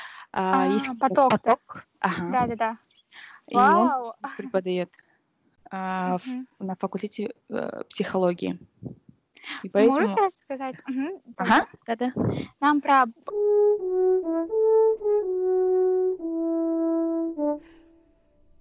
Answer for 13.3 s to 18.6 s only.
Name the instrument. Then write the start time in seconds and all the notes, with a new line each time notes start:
horn
13.30 G#4
13.79 F#4
14.23 E4
14.49 A4
15.01 G#4
15.21 F#4
16.19 E4
17.36 D4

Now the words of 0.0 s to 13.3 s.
А, а, есть поток. поток. Ага. Да, да, да. И он преподает а, в, на факультете э, психологии. И поэтому... Можете рассказать? Угу, ага, да-да. Нам про